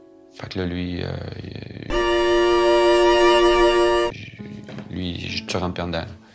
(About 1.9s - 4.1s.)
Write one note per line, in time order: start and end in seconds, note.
1.90 4.10 A#3
1.90 4.10 F4
1.90 4.08 D5
1.90 4.10 A#5